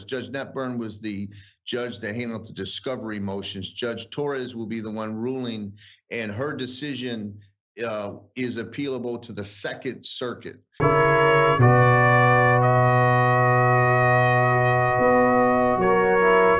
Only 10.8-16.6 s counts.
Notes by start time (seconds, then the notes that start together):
10.80 C#3 E4 A#4 C#5
11.58 B2 F#4 B4 D5
12.62 D#5
14.98 B3
15.76 F#3 A#4 C#5
16.20 E4